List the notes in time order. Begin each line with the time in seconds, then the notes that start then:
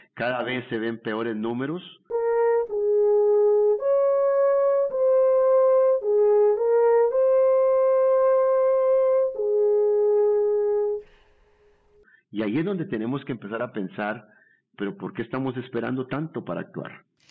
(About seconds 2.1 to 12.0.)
2.10 A#4
2.69 G#4
3.78 C#5
4.90 C5
6.01 G#4
6.57 A#4
7.11 C5
9.35 G#4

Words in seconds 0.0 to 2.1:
cada vez se ven peores números